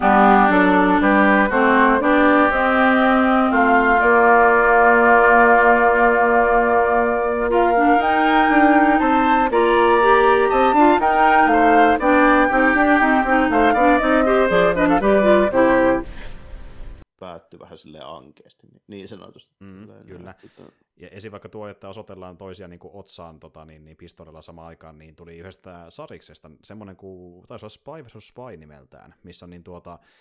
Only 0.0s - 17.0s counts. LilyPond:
<<
  \new Staff \with { instrumentName = "flute" } { \time 4/4 \tempo 4 = 120 g'4 a'4 b'4 c''4 | d''4 dis''2 f''4 | d''1~ | d''2. f''4 |
g''2 a''4 ais''4~ | ais''4 a''4 g''4 f''4 | g''2. f''4 | dis''4 d''8 dis''16 f''16 d''4 c''4 | }
  \new Staff \with { instrumentName = "oboe" } { \time 4/4 d'2 g'4 fis'4 | g'2. f'4~ | f'1~ | f'2. ais'4~ |
ais'2 c''4 d''4~ | d''4 dis''8 f''8 ais'4 c''4 | d''4 g'2 c''8 d''8~ | d''8 c''4 b'16 a'16 b'4 g'4 | }
  \new Staff \with { instrumentName = "clarinet" } { \time 4/4 b4 d'2 c'4 | d'4 c'2. | ais1~ | ais2. f'8 d'8 |
dis'2. f'4 | g'4. f'8 dis'2 | d'4 dis'8 d'8 c'8 dis'4 d'8 | dis'8 g'8 gis'8 d'8 g'8 f'8 e'4 | }
  \new Staff \with { instrumentName = "bassoon" } { \time 4/4 g4 fis4 g4 a4 | b4 c'2 a4 | ais1~ | ais1 |
dis'4 d'4 c'4 ais4~ | ais4 c'8 d'8 dis'4 a4 | b4 c'8 d'8 dis'8 c'8 a8 b8 | c'4 f4 g4 c4 | }
>>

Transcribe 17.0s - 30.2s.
päättyi vähän sille ankeasti, niin, niin sanotusti. Mm, kyllä. Ja esim. vaikka tuo, että osoitellaan toisia niin kuin otsaan tota, niin, niin pistolilla samaan aikaan, niin tuli yhdestä sariksesta semmoinen kuin, taisi olla Spy vs. Spy nimeltään, missä on niin tuota,